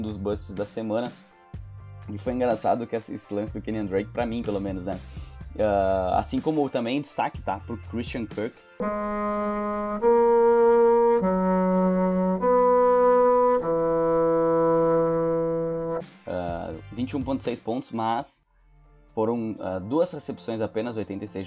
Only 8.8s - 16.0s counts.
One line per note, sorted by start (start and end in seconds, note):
8.80 10.00 G#3
10.01 11.21 A#3
11.21 12.39 F#3
12.39 13.59 B3
13.60 16.00 E3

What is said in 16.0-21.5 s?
uh, ah, 21.6 pontos, mas foram uh, duas recepções apenas, 86